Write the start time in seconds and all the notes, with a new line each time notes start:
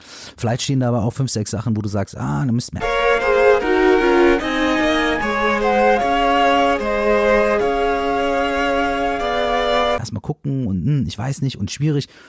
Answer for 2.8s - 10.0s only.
2.80 A#3 A#4 C#5 F5
3.19 G#4 C5
3.59 D#4 F#4 A#4 F#5
3.99 C#4 F4
4.39 C4 D#4 D#5 G#5
4.79 A#3
5.19 G#3 G#4 C#5
5.60 C5 F#5
5.96 C#5 F5
6.02 C#4
6.78 G#3 C5 D#5
7.59 C#4 C#5 F5
9.19 B3 D5